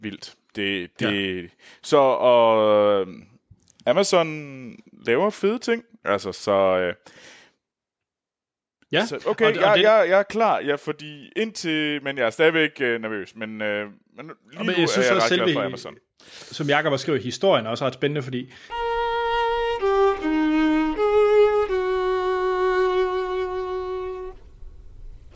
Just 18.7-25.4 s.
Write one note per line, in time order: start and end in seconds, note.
18.70 19.79 A#4
19.79 20.17 G4
20.21 20.96 D#4
20.96 21.69 G#4
21.69 24.31 F#4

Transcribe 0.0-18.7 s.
vildt. Det, det, ja. Så og, øh, Amazon laver fede ting, altså så... Øh, Ja, så okay, og, jeg, og det, jeg, jeg er klar, ja, fordi indtil, men jeg er stadigvæk øh, nervøs, men, øh, men lige men nu jeg synes er jeg ret glad for Amazon. som Jacob har skrevet, historien er også ret spændende, fordi